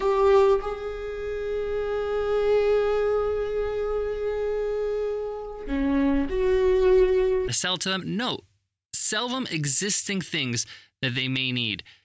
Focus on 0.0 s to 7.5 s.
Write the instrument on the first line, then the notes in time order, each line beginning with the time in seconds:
viola
0.00 G4
0.61 G#4
5.66 C#4
6.29 F#4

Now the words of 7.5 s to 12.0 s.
to sell to them. No, sell them existing things that they may need